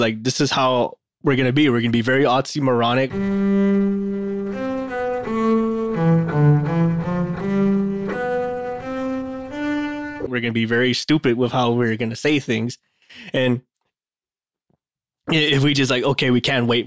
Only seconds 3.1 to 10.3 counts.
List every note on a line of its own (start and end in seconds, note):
3.10 4.53 G3
4.53 4.89 C4
4.89 5.24 B3
5.25 5.95 A3
5.95 6.30 E3
6.31 6.66 D3
6.66 7.02 E3
7.03 7.38 F3
7.40 8.11 G3
8.11 8.80 B3
8.80 9.51 C4
9.51 10.22 D4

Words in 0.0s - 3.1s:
Like this is how we're gonna be. We're gonna be very oxymoronic.